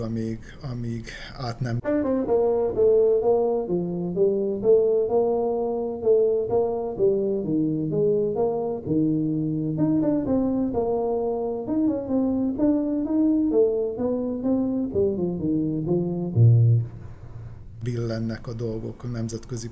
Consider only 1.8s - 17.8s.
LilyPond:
\new Staff \with { instrumentName = "tuba" } { \time 4/4 \tempo 4 = 128 d'8 c'8 ais4 a4 ais4 | f4 g4 a4 ais4~ | ais4 a4 ais4 g4 | dis4 gis4 ais4 dis4~ |
dis4 dis'8 d'8 c'4 ais4~ | ais4 dis'8 cis'8 c'4 d'4 | dis'4 a4 b4 c'4 | g8 f8 dis4 f4 ais,4 | }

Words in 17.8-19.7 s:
billennek a dolgok a nemzetközi